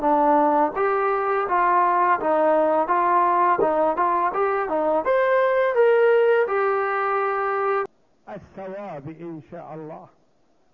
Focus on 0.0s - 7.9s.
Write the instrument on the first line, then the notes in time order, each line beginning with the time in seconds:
trombone
0.00 D4
0.75 G4
1.48 F4
2.20 D#4
2.87 F4
3.60 D#4
3.96 F4
4.33 G4
4.69 D#4
5.04 C5
5.75 A#4
6.47 G4